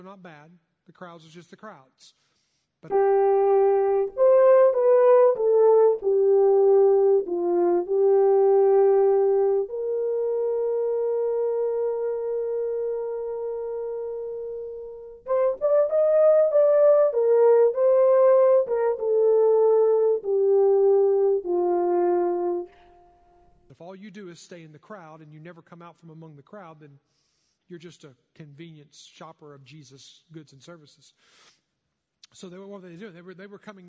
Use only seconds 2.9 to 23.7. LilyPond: \new Staff \with { instrumentName = "horn" } { \time 4/4 \tempo 4 = 97 g'2 c''4 b'4 | a'4 g'2 f'4 | g'2. ais'4~ | ais'1~ |
ais'1 | c''8 d''8 dis''4 d''4 ais'4 | c''4. ais'8 a'2 | g'2 f'2 | }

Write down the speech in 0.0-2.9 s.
are not bad, the crowds are just the crowds. But